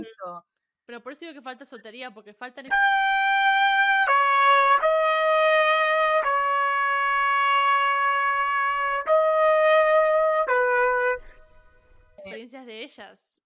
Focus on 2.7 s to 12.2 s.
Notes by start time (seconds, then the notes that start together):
2.70 G5
4.07 C#5
4.82 D#5
6.23 C#5
9.06 D#5
10.47 B4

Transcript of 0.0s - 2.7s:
esto. Pero por eso digo que falta soltería, porque faltan Sí.